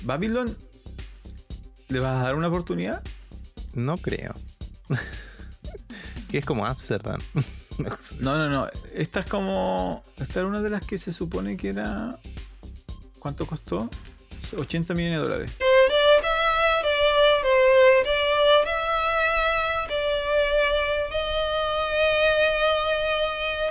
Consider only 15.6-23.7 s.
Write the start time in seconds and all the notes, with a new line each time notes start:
15.60 C5
15.89 D5
16.22 E5
16.83 D5
17.42 C5
18.04 D5
18.65 E5
19.89 D5
21.10 D#5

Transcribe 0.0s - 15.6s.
¿Babylon le vas a dar una oportunidad? No creo. que es como Amsterdam. Una cosa así. No, no, no. Esta es como. Esta era una de las que se supone que era. ¿Cuánto costó? 80 millones de dólares.